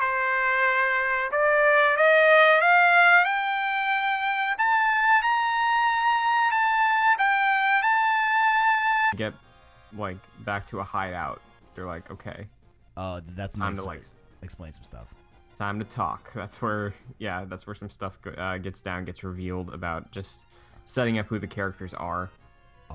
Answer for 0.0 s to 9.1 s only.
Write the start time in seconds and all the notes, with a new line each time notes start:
0.00 C5
1.31 D5
1.96 D#5
2.61 F5
3.25 G5
4.58 A5
5.22 A#5
6.51 A5
7.18 G5
7.82 A5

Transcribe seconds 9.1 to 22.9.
get like back to a hideout, they're like, okay, oh that's time nice to like explain some stuff time to talk. That's where, yeah, that's where some stuff uh, gets down, gets revealed about just setting up who the characters are. oh